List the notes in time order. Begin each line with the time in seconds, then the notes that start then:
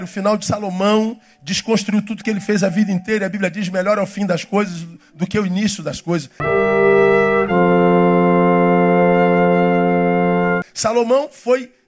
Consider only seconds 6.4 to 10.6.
6.40 G3 G4 A#4 E5
7.47 F3 C4 A4 F5